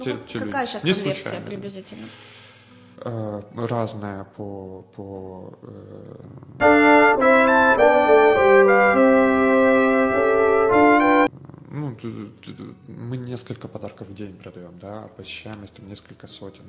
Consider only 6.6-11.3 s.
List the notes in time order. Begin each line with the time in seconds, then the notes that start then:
6.60 D4 A4 F5
7.15 C4 E4 C5 E5
7.47 A5
7.77 B3 D4 D5 G5
8.06 A3
8.35 G3 G4 C5
8.64 B4 F5
8.92 C4 C5 E5
10.12 C#4 A4
10.68 D4 F4 F5
11.00 B4 G5